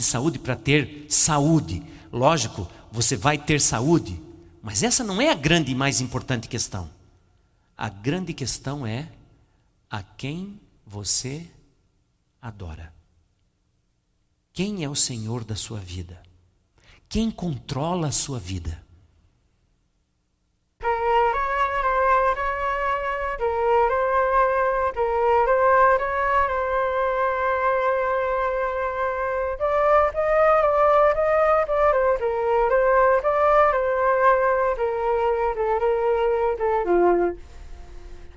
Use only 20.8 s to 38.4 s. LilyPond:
\new Staff \with { instrumentName = "flute" } { \time 4/4 \tempo 4 = 116 ais'4 cis''4 c''4 cis''4~ | cis''4 ais'4 c''2 | ais'4 c''4 cis''4 c''4~ | c''1~ |
c''4 d''4 dis''4 d''4 | dis''4 d''8 c''8 ais'4 c''4 | d''4 c''2 ais'4~ | ais'8 a'8 ais'4. a'8 f'4 | }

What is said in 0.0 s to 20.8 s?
de saúde para ter saúde. Lógico, você vai ter saúde, mas essa não é a grande e mais importante questão. A grande questão é a quem você adora. Quem é o Senhor da sua vida? Quem controla a sua vida?